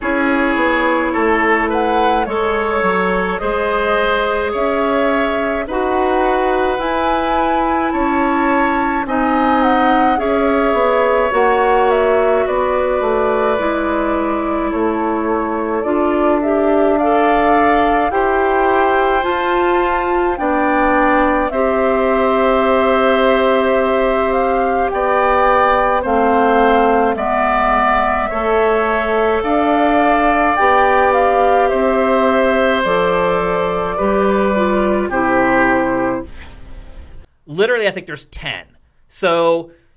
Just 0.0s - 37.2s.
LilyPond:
<<
  \new Staff \with { instrumentName = "flute" } { \time 4/4 \tempo 4 = 53 cis''4. fis''8 cis''4 dis''4 | e''4 fis''4 gis''4 a''4 | gis''8 fis''8 e''4 fis''8 e''8 d''4~ | d''4 cis''4 d''8 e''8 f''4 |
g''4 a''4 g''4 e''4~ | e''4. f''8 g''4 f''4 | e''2 f''4 g''8 f''8 | e''4 d''2 c''4 | }
  \new Staff \with { instrumentName = "oboe" } { \time 4/4 gis'4 a'8 b'8 cis''4 c''4 | cis''4 b'2 cis''4 | dis''4 cis''2 b'4~ | b'4 a'2 d''4 |
c''2 d''4 c''4~ | c''2 d''4 c''4 | d''4 cis''4 d''2 | c''2 b'4 g'4 | }
  \new Staff \with { instrumentName = "clarinet" } { \time 4/4 e'2 a'4 gis'4~ | gis'4 fis'4 e'2 | dis'4 gis'4 fis'2 | e'2 f'8 g'8 a'4 |
g'4 f'4 d'4 g'4~ | g'2. c'4 | b4 a'2 g'4~ | g'4 a'4 g'8 f'8 e'4 | }
  \new Staff \with { instrumentName = "bassoon" } { \time 4/4 cis'8 b8 a4 gis8 fis8 gis4 | cis'4 dis'4 e'4 cis'4 | c'4 cis'8 b8 ais4 b8 a8 | gis4 a4 d'2 |
e'4 f'4 b4 c'4~ | c'2 b4 a4 | gis4 a4 d'4 b4 | c'4 f4 g4 c4 | }
>>